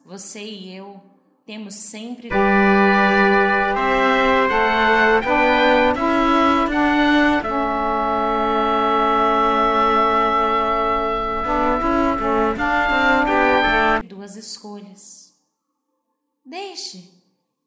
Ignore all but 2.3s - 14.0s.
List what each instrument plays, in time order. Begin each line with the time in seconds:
2.30 cello G3, saxophone G4, trumpet B4, oboe D5
3.75 cello C4, trumpet C5, oboe E5
4.48 cello A3, saxophone A4, oboe F#5
5.20 cello B3, saxophone D4, trumpet B4, oboe G5
5.95 cello C#4, saxophone E4, trumpet A4, oboe E5
6.66 cello D4, saxophone D4, oboe F#5
7.42 cello A3, saxophone C#4, oboe E5
11.44 cello B3, saxophone D4
11.78 cello C#4, saxophone E4
12.18 cello A3, saxophone C#4
12.55 saxophone D4, cello D4, oboe F5
12.90 cello C4
13.25 cello B3, trumpet G4, oboe G5
13.62 cello A3, trumpet A4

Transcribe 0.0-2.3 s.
você e eu, temos sempre